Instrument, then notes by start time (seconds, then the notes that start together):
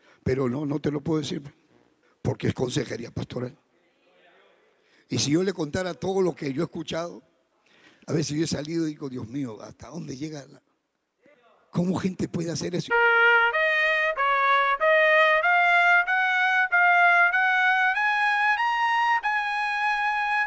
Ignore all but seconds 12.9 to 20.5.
trumpet
12.90 A#4
13.52 D#5
14.16 C#5
14.80 D#5
15.42 F5
16.06 F#5
16.71 F5
17.32 F#5
17.94 G#5
18.57 A#5
19.22 G#5